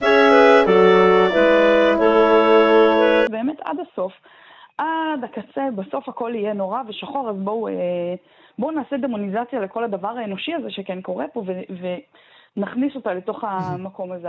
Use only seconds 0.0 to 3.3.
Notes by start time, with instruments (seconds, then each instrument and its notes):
0.01 bassoon C#4, horn G#4, clarinet C#5 E5
0.31 clarinet B4
0.64 bassoon F#3, horn F#4, clarinet A4 D5
1.30 bassoon G#3, horn E4, clarinet B4
1.98 bassoon A3, clarinet A4 C#5
2.97 clarinet B4